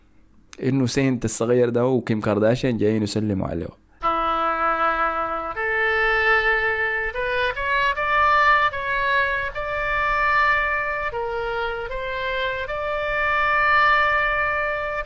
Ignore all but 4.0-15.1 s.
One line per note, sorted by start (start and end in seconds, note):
4.02 5.55 E4
5.55 7.13 A4
7.14 7.53 B4
7.55 7.95 C#5
7.95 8.72 D5
8.72 9.50 C#5
9.54 11.12 D5
11.12 11.89 A#4
11.89 12.67 C5
12.67 15.04 D5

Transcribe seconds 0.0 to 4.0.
إنه سينت الصغير ده وكيم كارداشيان جايين يسلموا عليه.